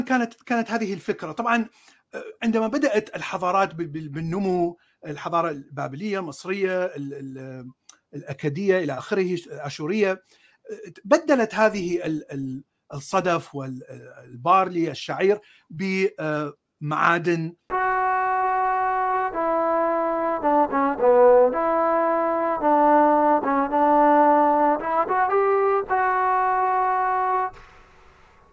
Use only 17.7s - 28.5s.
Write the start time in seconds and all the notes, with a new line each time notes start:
17.70 F#4
19.33 E4
20.41 D4
20.70 C#4
21.00 B3
21.52 E4
22.60 D4
23.43 C#4
23.70 D4
24.80 E4
25.08 F#4
25.29 G4
25.89 F#4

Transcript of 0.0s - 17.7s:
كانت كانت هذه الفكرة. طبعا عندما بدأت الحضارات بالنمو الحضارة البابلية المصرية الأكادية إلى آخره الأشورية بدلت هذه الصدف والبارلي الشعير بمعادن